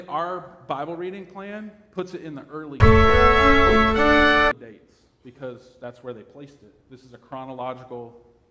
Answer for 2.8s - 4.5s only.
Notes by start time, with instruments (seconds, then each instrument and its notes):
2.80 double bass A3, clarinet A4, trumpet C#5, oboe E5
3.09 double bass B3
3.38 double bass C#4
3.69 double bass A3
3.94 double bass D4, trumpet D5, oboe F#5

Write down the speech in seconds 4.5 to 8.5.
dates because that's where they placed it. This is a chronological